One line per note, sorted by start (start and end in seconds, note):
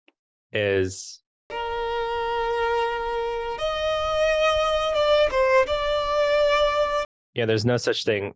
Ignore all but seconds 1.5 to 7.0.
1.50 3.58 A#4
3.58 4.94 D#5
4.94 5.29 D5
5.31 5.66 C5
5.66 7.05 D5